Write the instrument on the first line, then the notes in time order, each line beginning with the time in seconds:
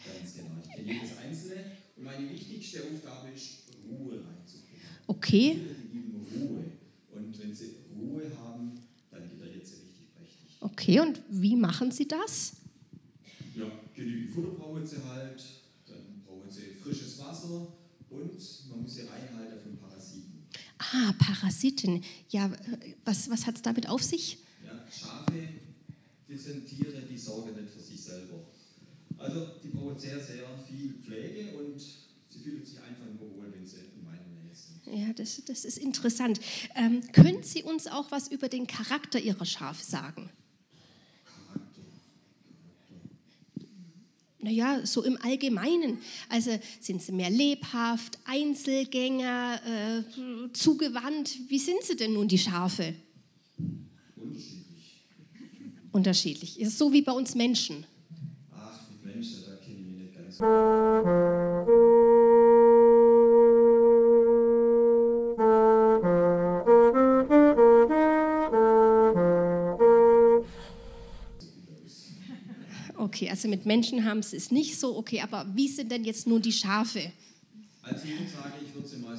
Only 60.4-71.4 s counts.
bassoon
60.40 A3
61.03 F3
61.65 A#3
65.37 A3
66.01 F3
66.65 A#3
66.92 C4
67.29 D4
67.55 A#3
67.88 D#4
68.51 A3
69.13 F3
69.78 A#3